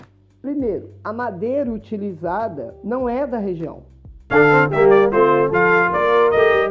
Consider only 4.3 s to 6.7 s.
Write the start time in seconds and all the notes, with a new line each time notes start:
4.30 D3 D4 A4 F5
4.49 C4
4.70 G3 A#3 G4 E5
4.89 D5
5.12 A3 C4 F4 C5
5.47 F3 F4 A4 F5
5.89 A#3 A#4 D5
6.30 A3 G4 D#5
6.53 G3